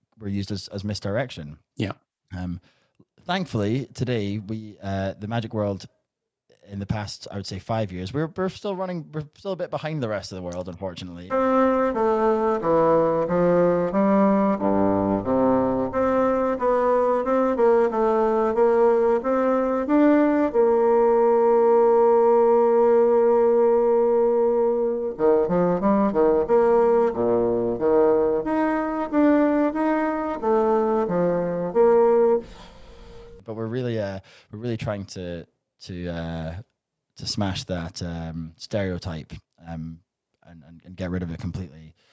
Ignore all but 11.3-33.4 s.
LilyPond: \new Staff \with { instrumentName = "bassoon" } { \time 4/4 \tempo 4 = 91 c'4 a4 e4 f4 | g4 g,4 c4 c'4 | b4 c'8 ais8 a4 ais4 | c'4 d'4 ais2~ |
ais1~ | ais4 dis8 f8 g8 dis8 ais4 | ais,4 dis4 dis'4 d'4 | dis'4 a4 f4 ais4 | }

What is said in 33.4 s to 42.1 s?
But we're really uh, we're really trying to to uh, to smash that um, stereotype um, and, and and get rid of it completely.